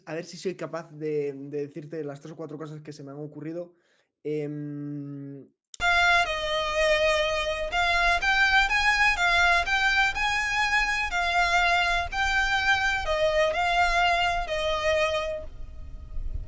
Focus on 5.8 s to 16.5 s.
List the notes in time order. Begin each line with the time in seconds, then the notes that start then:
5.80 F5
6.25 D#5
7.71 F5
8.21 G5
8.69 G#5
9.16 F5
9.66 G5
10.14 G#5
11.10 F5
12.11 G5
13.05 D#5
13.53 F5
14.47 D#5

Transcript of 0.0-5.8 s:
A ver si soy capaz de, decirte las tres o cuatro cosas que se me han ocurrido. Em,